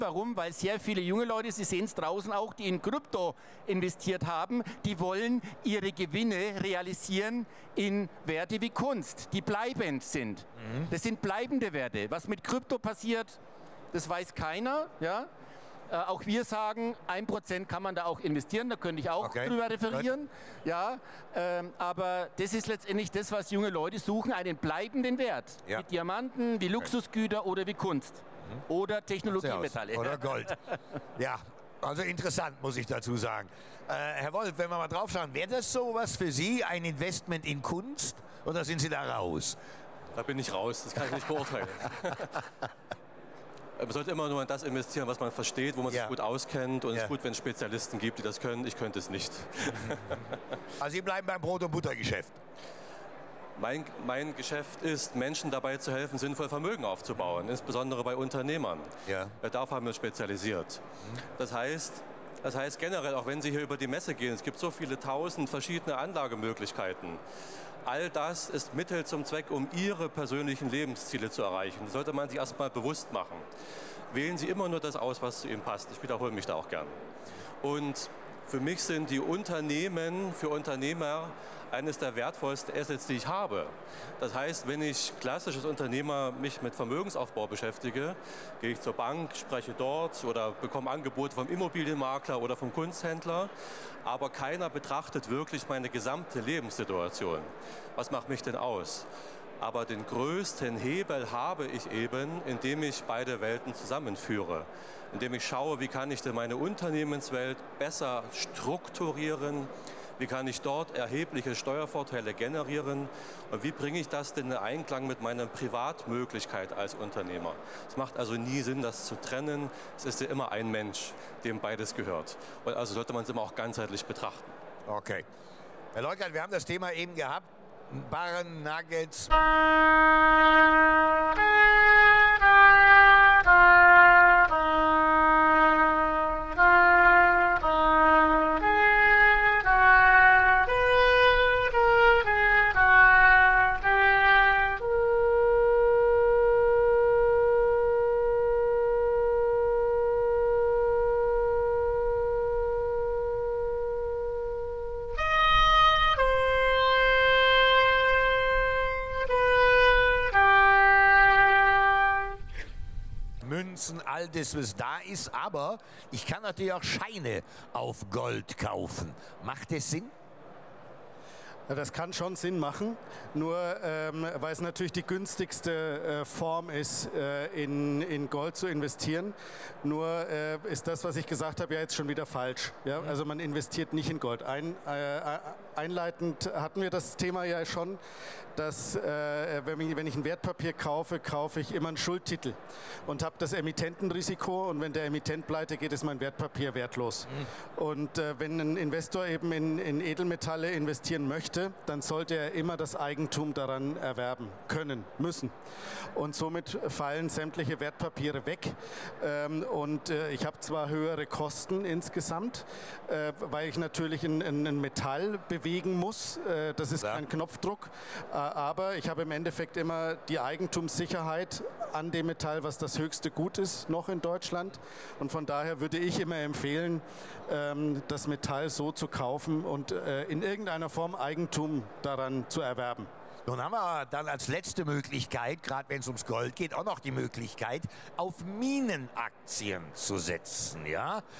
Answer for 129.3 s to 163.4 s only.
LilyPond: \new Staff \with { instrumentName = "oboe" } { \time 4/4 \tempo 4 = 58 dis'2 gis'4 g'4 | f'4 dis'2 f'4 | dis'4 gis'4 fis'4 b'4 | ais'8 gis'8 fis'4 g'4 ais'4~ |
ais'1~ | ais'1~ | ais'4 dis''4 c''2~ | c''4 b'4 g'2 | }